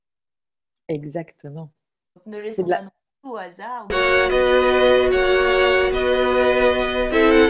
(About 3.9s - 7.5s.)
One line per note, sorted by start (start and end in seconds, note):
3.90 4.30 A#3
3.90 7.11 F#4
3.90 4.29 C#5
3.90 4.30 F#5
4.29 5.11 B3
4.29 5.09 B4
4.29 5.10 D#5
5.11 5.91 A#3
5.11 5.91 C#5
5.11 5.91 F#5
5.91 7.10 B3
5.91 7.11 B4
5.91 7.12 D#5
7.10 7.49 C4
7.10 7.49 E4
7.10 7.49 A4
7.10 7.31 E5
7.31 7.49 F#5